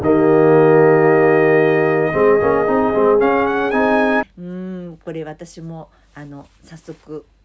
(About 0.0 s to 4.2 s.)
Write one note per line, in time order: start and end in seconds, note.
0.00 2.12 D#3
0.00 2.12 A#3
0.00 2.12 G4
0.00 3.20 D#5
2.12 2.41 G#3
2.12 2.39 C4
2.12 4.23 G#4
2.40 2.67 A#3
2.40 2.66 C#4
2.66 2.94 C4
2.66 2.93 D#4
2.93 3.21 G#3
2.93 3.18 C4
3.18 3.71 C#4
3.18 3.72 C#4
3.18 3.46 F5
3.46 3.70 F#5
3.70 4.23 C4
3.70 4.23 D#4
3.70 4.23 G#5